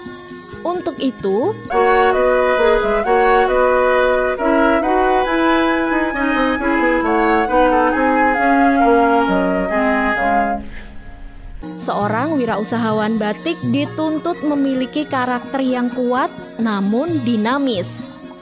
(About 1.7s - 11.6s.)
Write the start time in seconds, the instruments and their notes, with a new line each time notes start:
1.70 bassoon A#3, clarinet F#4, oboe C#5, flute F#5
2.12 bassoon B3, oboe B4, flute D#5
2.56 bassoon A#3, clarinet G#4
2.82 bassoon G#3, flute E5
3.04 bassoon A#3, clarinet F#4, oboe C#5, flute F#5
3.47 bassoon B3, oboe B4, flute D#5
4.37 bassoon C#4, clarinet E4, oboe A#4, flute E5
4.80 bassoon D#4, clarinet F#4, oboe B4, flute F#5
5.24 bassoon E4, clarinet E4, flute G#5
5.90 bassoon D#4
6.13 bassoon C#4, clarinet D#4, oboe D#5
6.34 bassoon C4
6.59 bassoon C#4, clarinet E4, oboe G#4
6.78 bassoon B3
7.02 bassoon A3, oboe C#5, flute F#5
7.47 bassoon B3, clarinet D#4, oboe B4
7.71 oboe A4
7.91 bassoon C4, oboe G#4, flute G#5
8.34 bassoon C#4, clarinet C#4, flute F5
8.79 bassoon A#3, oboe A#4
9.27 bassoon F#3, flute D#5
9.69 bassoon G#3, clarinet C4, oboe G#4
10.15 bassoon C#3, clarinet G#3, flute F5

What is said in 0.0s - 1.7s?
Untuk itu,